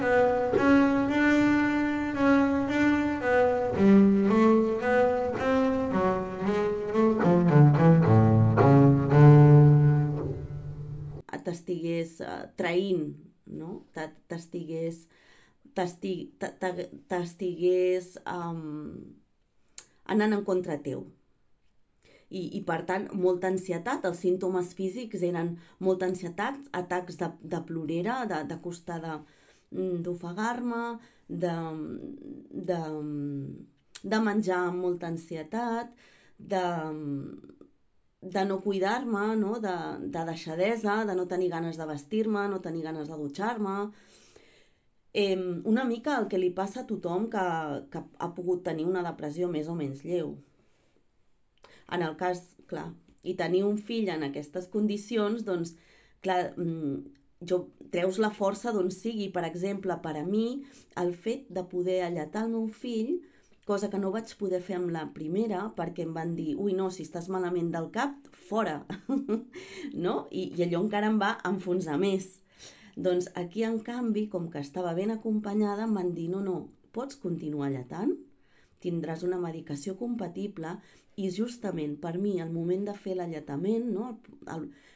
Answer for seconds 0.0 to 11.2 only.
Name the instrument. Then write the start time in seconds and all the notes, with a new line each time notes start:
double bass
0.00 B3
0.56 C#4
1.08 D4
2.14 C#4
2.68 D4
3.20 B3
3.76 G3
4.29 A3
4.80 B3
5.39 C4
5.91 F#3
6.44 G#3
6.93 A3
7.23 F3
7.49 D3
7.77 E3
8.05 A2
8.59 C#3
9.11 D3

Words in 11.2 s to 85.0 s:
t'estigués uh, traint, no? T'estigués t'estigués um, anant en contra teu. i, i per tant, molta ansietat. Els símptomes físics eren molta ansietat, atacs de, de plorera, de, de costar de, mm, d'ofegar-me, de, de, de menjar amb molta ansietat, de, de no cuidar-me, no? de, de deixadesa, de no tenir ganes de vestir-me, no tenir ganes de dutxar-me, eh, una mica el que li passa a tothom que, que ha pogut tenir una depressió més o menys lleu. En el cas, clar, i tenir un fill en aquestes condicions, doncs, clar, mm, jo treus la força d'on sigui. Per exemple, per a mi, el fet de poder alletar el meu fill, cosa que no vaig poder fer amb la primera, perquè em van dir, ui, no, si estàs malament del cap, fora, no? I, I allò encara em va enfonsar més. Doncs aquí, en canvi, com que estava ben acompanyada, em van dir, no, no, pots continuar lletant, tindràs una medicació compatible i justament per mi el moment de fer l'alletament no, el, el,